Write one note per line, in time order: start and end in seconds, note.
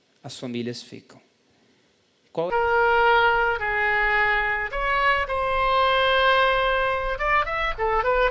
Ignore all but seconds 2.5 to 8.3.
2.50 3.59 A#4
3.59 4.70 G#4
4.71 5.27 C#5
5.27 7.18 C5
7.18 7.45 D5
7.45 7.73 E5
7.78 8.04 A4
8.04 8.31 B4